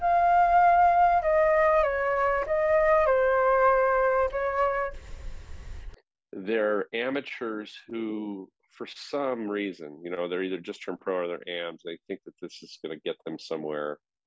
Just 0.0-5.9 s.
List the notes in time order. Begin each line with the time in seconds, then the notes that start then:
0.00 F5
1.22 D#5
1.83 C#5
2.46 D#5
3.06 C5
4.31 C#5